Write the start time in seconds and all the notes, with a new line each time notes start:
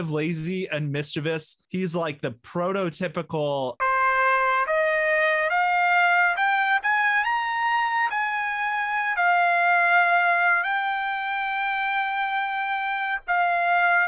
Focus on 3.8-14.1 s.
3.80 C5
4.66 D#5
5.49 F5
6.36 G5
6.82 G#5
7.24 A#5
8.10 G#5
9.16 F5
10.63 G5
13.27 F5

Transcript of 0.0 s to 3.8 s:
of lazy and mischievous. He's like the prototypical